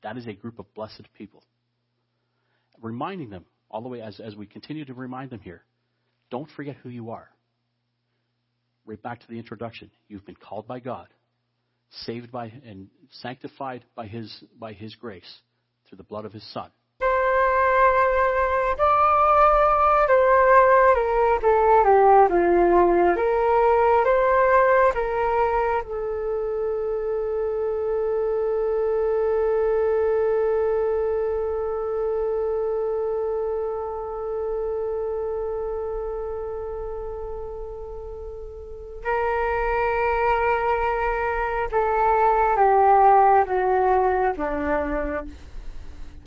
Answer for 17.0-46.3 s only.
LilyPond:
\new Staff \with { instrumentName = "flute" } { \time 4/4 \tempo 4 = 68 c''2 d''4. c''8~ | c''8 ais'8 a'8 g'8 f'4 ais'4 | c''4 ais'4 a'2~ | a'1~ |
a'1~ | a'1~ | a'4 ais'2. | a'4 g'4 fis'4 d'4 | }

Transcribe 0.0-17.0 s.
That is a group of blessed people. Reminding them, all the way as, as we continue to remind them here, don't forget who you are. Right back to the introduction. You've been called by God, saved by and sanctified by His, by His grace through the blood of His Son